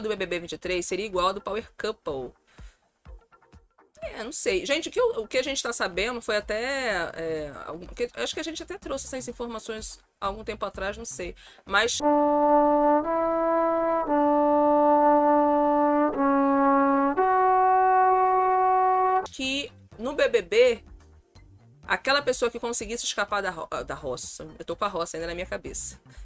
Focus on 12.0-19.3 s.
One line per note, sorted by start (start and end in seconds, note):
12.00 13.03 D4
13.03 14.05 E4
14.05 16.12 D4
16.14 17.16 C#4
17.16 19.23 F#4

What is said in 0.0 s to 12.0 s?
do BBB 23 seria igual a do Power Couple. É, não sei. Gente, o que, o que a gente tá sabendo foi até. é, algum- que- acho que a gente até trouxe essas informações há algum tempo atrás, não sei. Mas